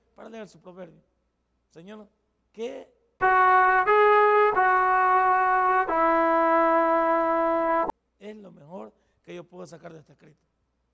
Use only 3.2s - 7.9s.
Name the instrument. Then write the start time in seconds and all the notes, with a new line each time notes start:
trombone
3.21 F#4
3.86 G#4
4.55 F#4
5.88 E4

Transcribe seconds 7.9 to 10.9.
es lo mejor que yo puedo sacar de este escrito?